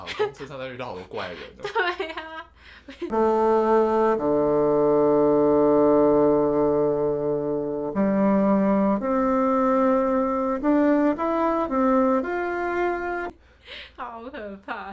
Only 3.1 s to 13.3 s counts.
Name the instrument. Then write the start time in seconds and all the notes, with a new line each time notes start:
bassoon
3.10 A3
4.18 D3
7.94 G3
8.99 C4
10.61 D4
11.17 E4
11.69 C4
12.22 F4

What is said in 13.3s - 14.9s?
啊，好可怕。